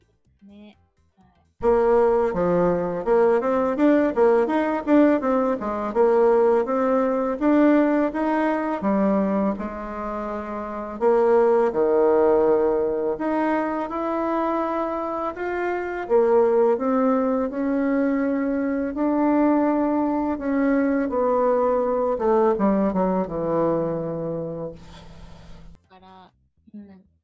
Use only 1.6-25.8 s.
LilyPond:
\new Staff \with { instrumentName = "bassoon" } { \time 4/4 \tempo 4 = 83 ais4 f4 ais8 c'8 d'8 ais8 | dis'8 d'8 c'8 gis8 ais4 c'4 | d'4 dis'4 g4 gis4~ | gis4 ais4 dis2 |
dis'4 e'2 f'4 | ais4 c'4 cis'2 | d'2 cis'4 b4~ | b8 a8 g8 fis8 e2 | }